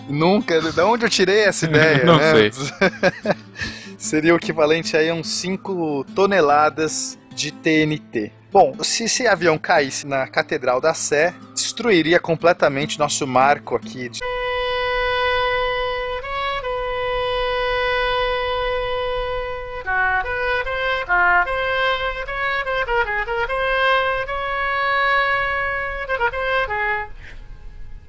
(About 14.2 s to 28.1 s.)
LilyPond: \new Staff \with { instrumentName = "oboe" } { \time 4/4 \tempo 4 = 149 b'1~ | b'4 cis''4 b'2~ | b'1~ | b'2 fis'4 b'4 |
c''4 f'4 c''2 | cis''4 c''8 ais'8 gis'8 ais'8 c''4~ | c''4 cis''2.~ | cis''4. c''16 ais'16 c''4 gis'4 | }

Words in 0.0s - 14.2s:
Nunca, de onde eu tirei essa ideia? Não né? sei. Seria o equivalente aí a uns 5 toneladas de TNT. Bom, se esse avião caísse na Catedral da Sé, destruiria completamente nosso marco aqui de